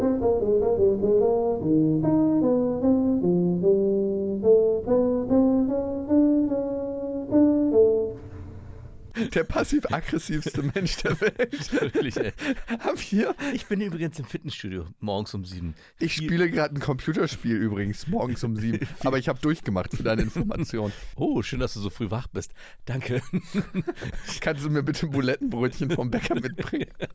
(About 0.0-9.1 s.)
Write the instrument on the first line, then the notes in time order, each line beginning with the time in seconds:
tuba
0.00 C4
0.21 A#3
0.40 G#3
0.61 A#3
0.77 G3
1.01 G#3
1.20 A#3
1.61 D#3
2.03 D#4
2.41 B3
2.81 C4
3.21 F3
3.61 G3
4.42 A3
4.86 B3
5.29 C4
5.68 C#4
6.08 D4
6.47 C#4
7.31 D4
7.71 A3